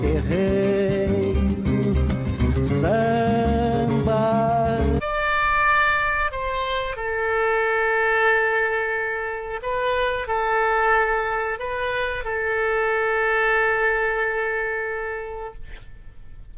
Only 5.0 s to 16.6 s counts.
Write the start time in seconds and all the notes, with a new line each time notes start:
5.00 D5
6.31 C5
6.96 A4
9.62 B4
10.27 A4
11.58 B4
12.24 A4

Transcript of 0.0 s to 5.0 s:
terreiro. Samba,